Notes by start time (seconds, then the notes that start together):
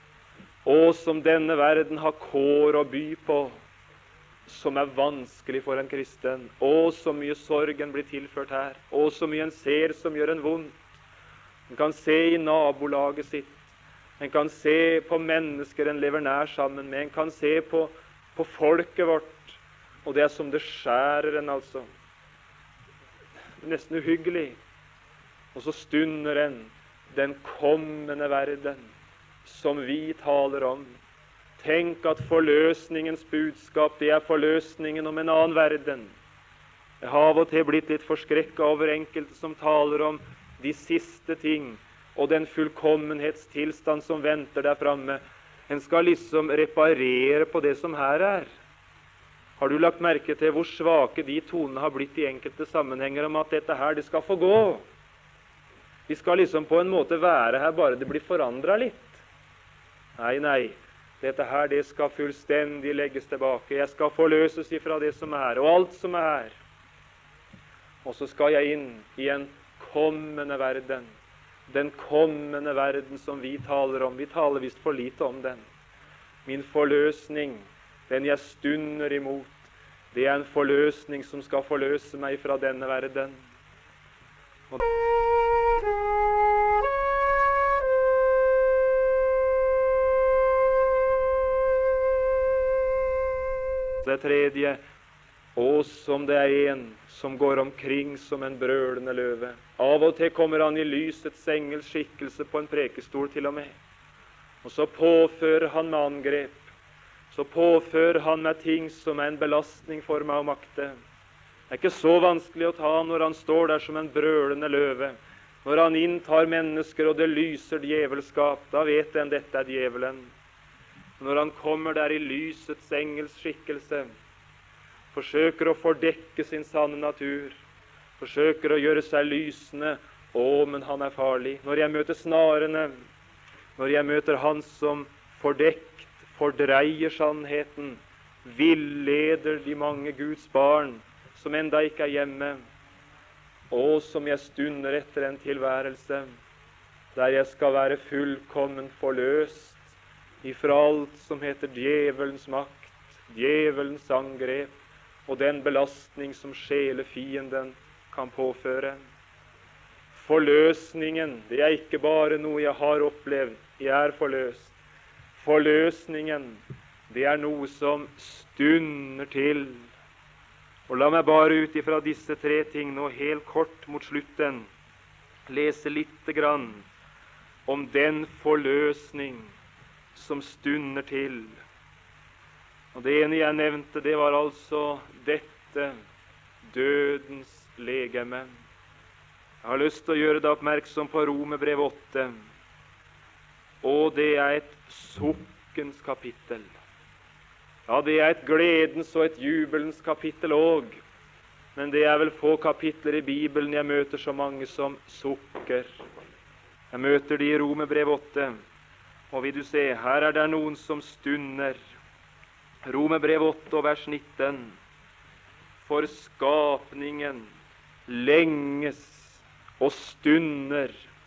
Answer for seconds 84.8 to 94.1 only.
84.80 A#4
85.82 G#4
86.81 C#5
87.80 C5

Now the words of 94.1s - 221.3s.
det tredje å, som det er en som går omkring som en brølende løve. Av og til kommer han i lysets engels skikkelse på en prekestol til og med. Og så påfører han med angrep. Så påfører han meg ting som er en belastning for meg å makte. Det er ikke så vanskelig å ta når han står der som en brølende løve. Når han inntar mennesker og det lyser djevelskap, da vet en dette er djevelen. Når han kommer der i lysets engels skikkelse, forsøker å fordekke sin sanne natur, forsøker å gjøre seg lysende. Å, men han er farlig. Når jeg møter snarene, når jeg møter han som fordekt fordreier sannheten, villeder de mange Guds barn som enda ikke er hjemme, og som jeg stunder etter en tilværelse der jeg skal være fullkommen forløst ifra alt som heter djevelens makt, djevelens angrep, og den belastning som sjelefienden kan påføre. Forløsningen det er ikke bare noe jeg har opplevd, jeg er forløst. Forløsningen det er noe som stunder til. Og La meg bare ut ifra disse tre ting nå helt kort mot slutten lese lite grann om den forløsning som stunder til. Og Det ene jeg nevnte, det var altså dette dødens legeme. Jeg har lyst til å gjøre deg oppmerksom på Romerbrev 8. Og det er et sukkens kapittel. Ja, det er et gledens og et jubelens kapittel òg. Men det er vel få kapitler i Bibelen jeg møter så mange som sukker. Jeg møter de i Romerbrev 8. Og vil du se, her er det noen som stunder Romerbrev 8 vers 19. For skapningen lenges og stunder